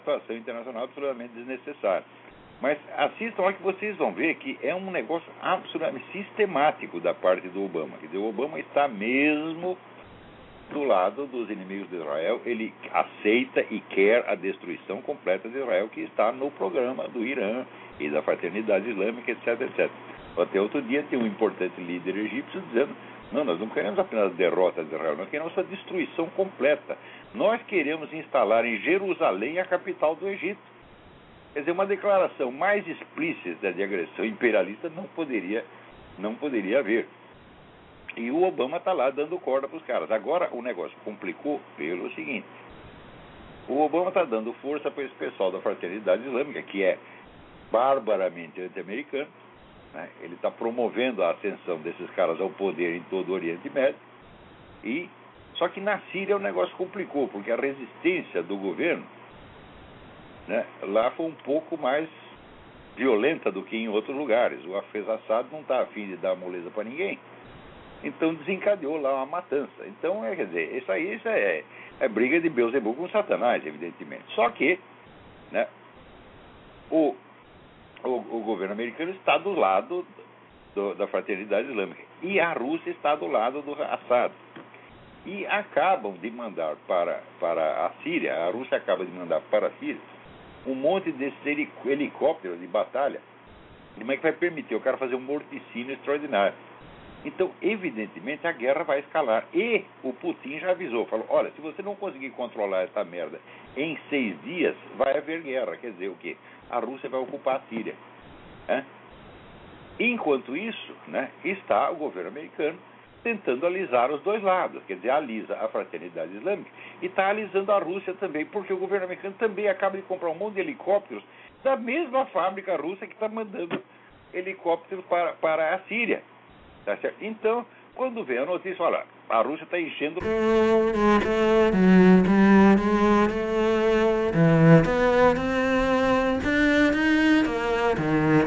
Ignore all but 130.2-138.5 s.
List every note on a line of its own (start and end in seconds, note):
130.23 130.94 A3
130.94 131.20 G#3
131.24 131.72 A3
131.72 132.24 F#3
132.27 132.78 G3
132.78 133.29 G#3
133.29 134.33 A3
134.34 134.85 E3
134.85 135.36 B3
135.36 136.39 C4
136.44 136.93 D4
136.93 137.45 D#4
137.45 137.97 A#3
137.97 138.47 D#3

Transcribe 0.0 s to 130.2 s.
situação internacional absolutamente desnecessária. Mas assistam lá que vocês vão ver que é um negócio absolutamente sistemático da parte do Obama. Quer dizer, o Obama está mesmo do lado dos inimigos de Israel, ele aceita e quer a destruição completa de Israel, que está no programa do Irã e da Fraternidade Islâmica, etc, etc. Até outro dia tem um importante líder egípcio dizendo não, nós não queremos apenas a derrota de Israel, nós queremos a destruição completa. Nós queremos instalar em Jerusalém a capital do Egito. Quer dizer, uma declaração mais explícita de agressão imperialista não poderia, não poderia haver. E o Obama está lá dando corda para os caras. Agora o negócio complicou pelo seguinte: o Obama está dando força para esse pessoal da fraternidade islâmica, que é barbaramente anti-americano, né? Ele está promovendo a ascensão desses caras ao poder em todo o Oriente Médio. E só que na Síria o negócio complicou, porque a resistência do governo né, lá foi um pouco mais violenta do que em outros lugares. O Hafez Assad não está afim de dar moleza para ninguém. Então desencadeou lá uma matança. Então, é, quer dizer, isso aí isso é, é briga de Beuzebu com Satanás, evidentemente. Só que né, o o, o governo americano está do lado do, da fraternidade islâmica e a Rússia está do lado do Assad. E acabam de mandar para, para a Síria, a Rússia acaba de mandar para a Síria um monte desses helicópteros de batalha. Como é que vai permitir o cara fazer um morticínio extraordinário? Então, evidentemente, a guerra vai escalar. E o Putin já avisou, falou, olha, se você não conseguir controlar essa merda em seis dias, vai haver guerra. Quer dizer, o quê? A Rússia vai ocupar a Síria. Enquanto isso, né, está o governo americano tentando alisar os dois lados, quer dizer, alisa a fraternidade islâmica e está alisando a Rússia também, porque o governo americano também acaba de comprar um monte de helicópteros da mesma fábrica russa que está mandando helicópteros para, para a Síria. Tá? Então, quando vem a notícia, olha, a Rússia está enchendo